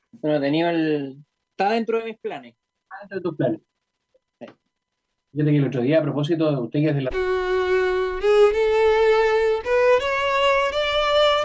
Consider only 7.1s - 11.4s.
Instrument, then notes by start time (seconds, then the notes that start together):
violin
7.12 F#4
8.20 G#4
8.53 A4
9.64 B4
10.00 C#5
10.72 D5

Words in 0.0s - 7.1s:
He tenido el. Está dentro de mis planes. Ah, Entre tus planes. Sí. Fíjate que el otro día, a propósito de usted que es de la